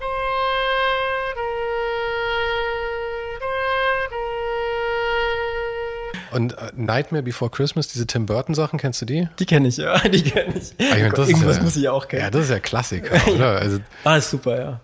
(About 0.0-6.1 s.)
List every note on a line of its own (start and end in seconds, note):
0.00 1.35 C5
1.35 3.40 A#4
3.40 4.08 C5
4.10 6.14 A#4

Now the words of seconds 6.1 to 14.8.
Und uh, Nightmare Before Christmas, diese Tim Burton Sachen, kennst du die? Die kenne ich, ja, die kenne ich. Ah, ich mein, Irgendwas ja, muss ich ja auch kennen. Ja, das ist ja Klassiker, oder? Also, ah, ist super, ja.